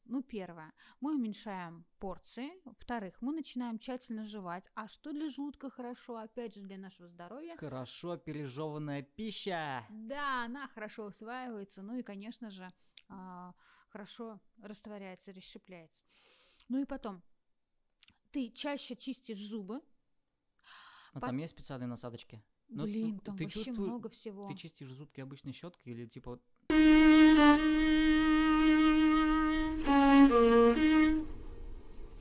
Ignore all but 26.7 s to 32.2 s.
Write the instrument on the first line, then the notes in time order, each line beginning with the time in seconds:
viola
26.70 D#4
27.36 D4
27.56 D#4
29.86 C#4
30.29 A#3
30.76 D#4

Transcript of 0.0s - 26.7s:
Ну, первое, мы уменьшаем порции. Во-вторых, мы начинаем тщательно жевать. А что для желудка хорошо, опять же, для нашего здоровья? Хорошо пережеванная пища. Да, она хорошо усваивается. Ну и, конечно же, а, хорошо растворяется, расщепляется. Ну и потом, ты чаще чистишь зубы. А По... там есть специальные насадочки? Ну, Блин, там ты вообще много всего. Ты чистишь зубки обычной щеткой или типа